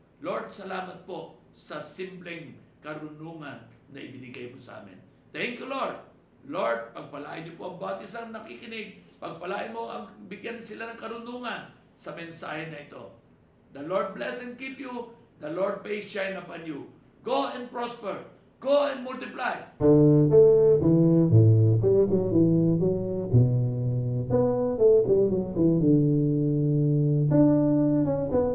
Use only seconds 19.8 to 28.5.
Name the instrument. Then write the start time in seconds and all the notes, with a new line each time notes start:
tuba
19.80 D3
20.30 A3
20.81 E3
21.30 A2
21.82 G3
22.10 F#3
22.31 E3
22.79 F#3
23.32 B2
24.30 B3
24.78 A3
25.07 G3
25.30 F#3
25.56 E3
25.80 D3
27.30 D4
28.04 C#4
28.31 B3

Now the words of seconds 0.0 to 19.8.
Lord, salamat po sa simpleng karunungan na ibinigay mo sa amin. Thank you, Lord. Lord, pagpalain niyo po ang bawat isang nakikinig. Pagpalain mo ang bigyan sila ng karunungan sa mensahe na ito. The Lord bless and keep you. The Lord face shine upon you. Go and prosper. Go and multiply.